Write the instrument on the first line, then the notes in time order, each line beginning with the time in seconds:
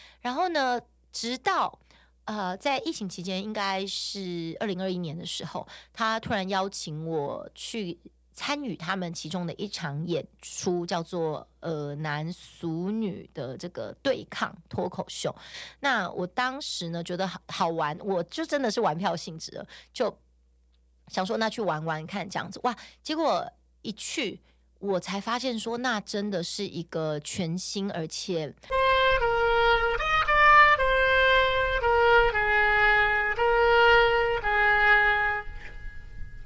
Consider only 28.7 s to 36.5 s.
oboe
28.70 C5
29.20 A#4
29.98 D#5
30.27 D5
30.78 C5
31.81 A#4
32.32 G#4
33.37 A#4
34.42 G#4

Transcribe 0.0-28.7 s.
然后呢，直到呃在疫情期间，应该是二零二一年的时候，他突然邀请我去。参与他们其中的一场演出，叫做“呃男俗女”的这个对抗脱口秀。那我当时呢，觉得好好玩，我就真的是玩票性质了，就想说那去玩玩看这样子。哇，结果一去，我才发现说，那真的是一个全新而且